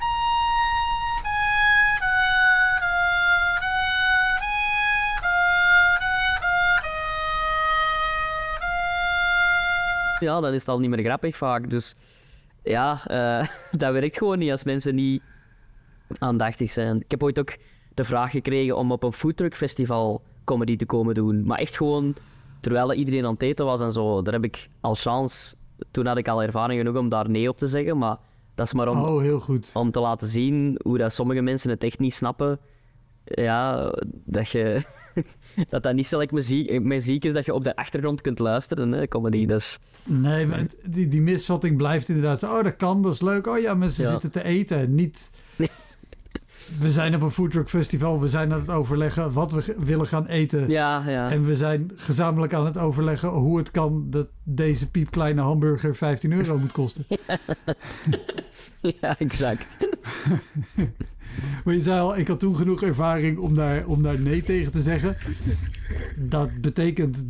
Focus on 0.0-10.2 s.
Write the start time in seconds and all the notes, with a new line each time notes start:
0.00 A#5
1.24 G#5
2.01 F#5
2.81 F5
3.60 F#5
4.40 G#5
5.22 F5
6.00 F#5
6.41 F5
6.83 D#5
8.60 F5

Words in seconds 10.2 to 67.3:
ja, dan is het al niet meer grappig vaak. Dus ja, eh, dat werkt gewoon niet als mensen niet aandachtig zijn. Ik heb ooit ook de vraag gekregen om op een foodtruck festival comedy te komen doen. Maar echt gewoon, terwijl iedereen aan het eten was en zo. Daar heb ik al chance, toen had ik al ervaring genoeg om daar nee op te zeggen. Maar dat is maar om, Oh, heel goed. om te laten zien hoe dat sommige mensen het echt niet snappen. Ja, dat je... dat dat niet like muziek, muziek is dat je op de achtergrond kunt luisteren, hè, comedy. Dus Nee, maar die, die misvatting blijft inderdaad. Oh, dat kan, dat is leuk. Oh ja, mensen Ja. zitten te eten. Niet... Nee. We zijn op een foodtruck festival. We zijn aan het overleggen wat we willen gaan eten. ja, ja. En we zijn gezamenlijk aan het overleggen hoe het kan dat deze piepkleine hamburger 15 euro moet kosten. ja, exact. Maar je zei al, ik had toen genoeg ervaring om daar, om daar nee tegen te zeggen. Dat betekent